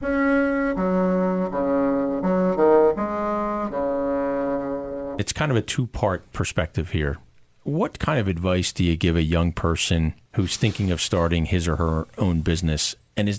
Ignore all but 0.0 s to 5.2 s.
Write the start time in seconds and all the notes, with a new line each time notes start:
0.01 C#4
0.76 F#3
1.50 C#3
2.22 F#3
2.56 D#3
2.96 G#3
3.70 C#3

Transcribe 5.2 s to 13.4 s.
it's kind of a two part perspective here. What kind of advice do you give a young person who's thinking of starting his or her own business? And is